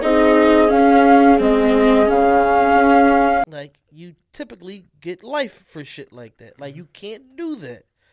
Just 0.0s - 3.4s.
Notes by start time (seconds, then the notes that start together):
0.00 C4 D#4 G#4 D#5
0.67 C#4 F5
1.38 G#3 C4 D#5
2.05 C#3 C#4 F5
2.74 C#4